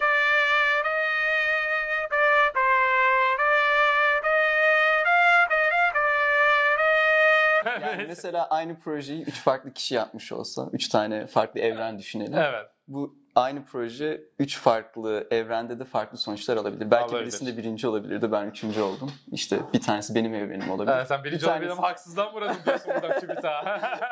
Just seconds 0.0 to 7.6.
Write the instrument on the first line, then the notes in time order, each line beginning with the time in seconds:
trumpet
0.00 D5
0.83 D#5
2.10 D5
2.55 C5
3.37 D5
4.23 D#5
5.04 F5
5.49 D#5
5.70 F5
5.93 D5
6.77 D#5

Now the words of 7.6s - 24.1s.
Yani mesela aynı projeyi üç farklı kişi yapmış olsa, üç tane farklı evren düşünelim. evet. Bu aynı proje üç farklı evrende de farklı sonuçlar alabilir. Belki Alabilir. birisinde birinci olabilirdi, ben üçüncü oldum. İşte bir tanesi benim evrenim olabilir. Evet, sen birinci Bir olabilir ama haksızdan vuralım diyorsun buradan.